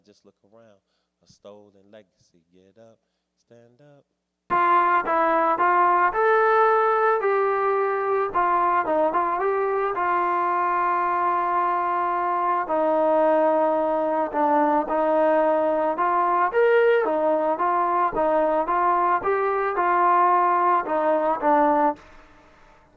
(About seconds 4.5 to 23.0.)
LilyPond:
\new Staff \with { instrumentName = "trombone" } { \time 4/4 \tempo 4 = 110 f'4 e'4 f'4 a'4~ | a'4 g'2 f'4 | dis'8 f'8 g'4 f'2~ | f'2. dis'4~ |
dis'2 d'4 dis'4~ | dis'4 f'4 ais'4 dis'4 | f'4 dis'4 f'4 g'4 | f'2 dis'4 d'4 | }